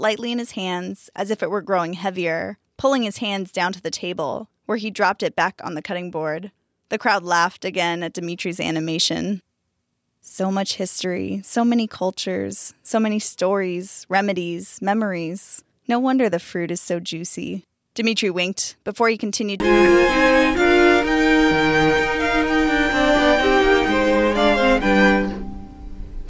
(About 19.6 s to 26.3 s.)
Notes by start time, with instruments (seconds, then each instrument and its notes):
19.60 cello G#3, viola F4, violin C5 G#5
19.87 cello A#3
20.07 cello C4, viola D#4
20.54 cello D4, viola F4, violin A#4 F5
21.03 cello D#4, viola D#4, violin G5
21.51 cello D#3
21.98 cello D#4
22.19 violin F5
22.47 violin G5
22.67 cello D4
22.91 cello C4, viola D4, violin D5
23.17 cello B3
23.37 cello C4, viola D#4, violin G4
23.61 cello A#3
23.86 cello G#3, violin C5
24.34 viola D4, violin D5 F5
24.55 viola C4, violin C5
24.80 cello G3, viola D4, violin B4 G5